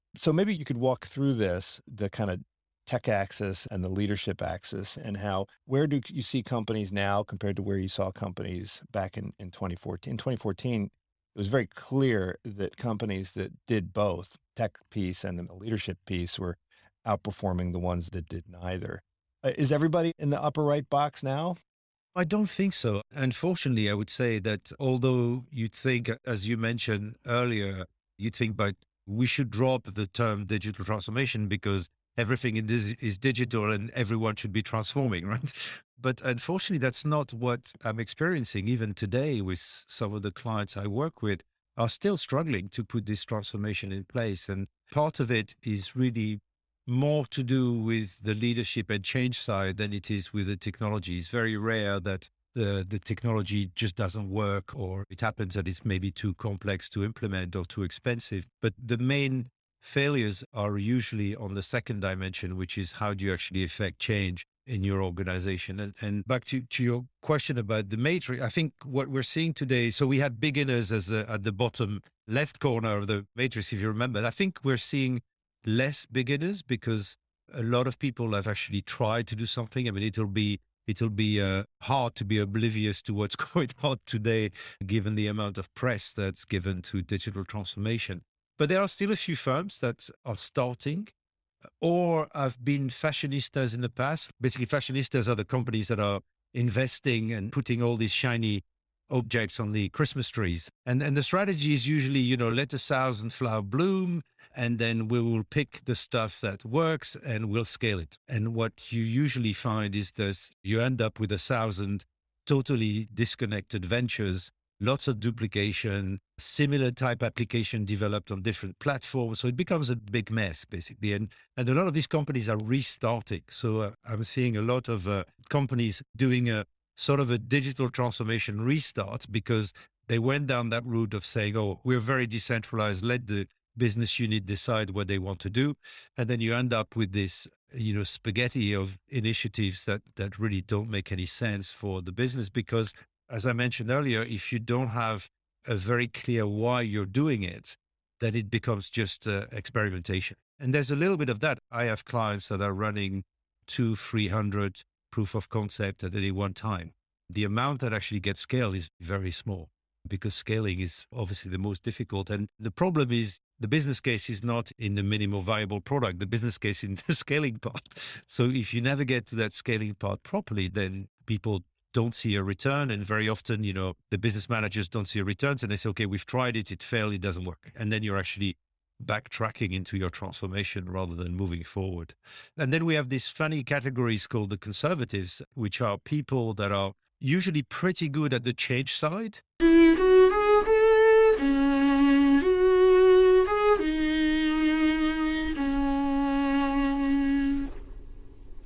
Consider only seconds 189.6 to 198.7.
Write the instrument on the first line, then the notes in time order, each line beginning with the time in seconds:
viola
189.60 E4
189.97 F#4
190.30 G#4
190.65 A4
191.38 C#4
192.41 F#4
193.46 G#4
193.79 D#4
195.56 C#4